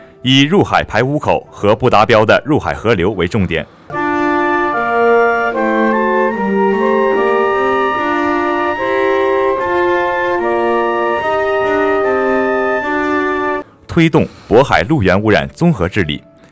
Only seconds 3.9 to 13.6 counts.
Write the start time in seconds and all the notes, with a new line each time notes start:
3.90 D4 F4 D5 A5
4.72 A#3 A#4 F5
5.51 A3 E4 C5 G5
5.91 F#4 A5
6.29 G3 G4 A#4 A#5
6.72 A3
6.79 C5
7.14 A#3 D5
7.53 C4
7.95 D4 F4
8.75 E4 G4 C5
9.59 F4 A5
10.38 A#3 D5 A#5
11.20 D#4 G4 D#5
11.63 D4
12.01 C4 A5
12.81 D4 F#4 D5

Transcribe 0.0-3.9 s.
以入海排污口和不达标的入海河流为重点。